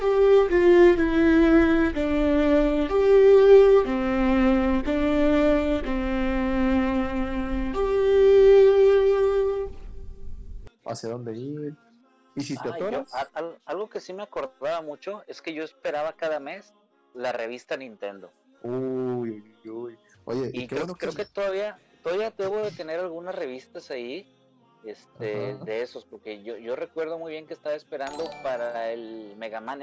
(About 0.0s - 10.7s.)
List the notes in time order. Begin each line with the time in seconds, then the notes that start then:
0.00 G4
0.49 F4
0.97 E4
1.94 D4
2.89 G4
3.84 C4
4.86 D4
5.84 C4
7.73 G4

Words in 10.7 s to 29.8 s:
hacia dónde ir. Y si te Ah, yo- atoras, a- al- algo que sí me acordaba mucho es que yo esperaba cada mes la revista Nintendo. uy, uy, uy. Oye, Y creo, bueno creo que todavía, todavía debo de tener algunas revistas ahí este, Ajá. de esos, porque yo, yo recuerdo muy bien que estaba esperando para el Mega Man